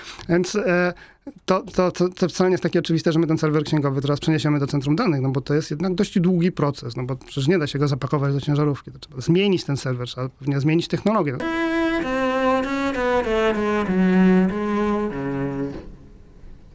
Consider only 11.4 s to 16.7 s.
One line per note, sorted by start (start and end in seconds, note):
11.40 12.02 E4
12.02 12.63 C4
12.63 12.94 C#4
12.95 13.24 B3
13.24 13.55 A3
13.55 13.85 G#3
13.87 14.49 F#3
14.50 15.10 G#3
15.10 15.72 C#3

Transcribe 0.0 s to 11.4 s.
Więc e, to, to, to, to wcale nie jest takie oczywiste, że my ten serwer księgowy teraz przeniesiemy do centrum danych, no bo to jest jednak dość długi proces, no bo przecież nie da się go zapakować do ciężarówki. To trzeba zmienić ten serwer, trzeba pewnie zmienić technologię.